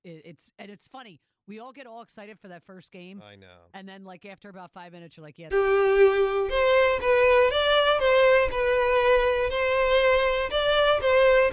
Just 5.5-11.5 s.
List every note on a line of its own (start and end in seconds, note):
5.50 6.49 G4
6.49 6.99 C5
7.01 7.50 B4
7.50 7.99 D5
7.99 8.49 C5
8.51 9.50 B4
9.50 10.50 C5
10.50 11.00 D5
11.01 11.51 C5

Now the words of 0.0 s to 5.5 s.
it, it's and it's funny. We all get all excited for that first game, I know. and then like after about five minutes, you're like, "Yeah,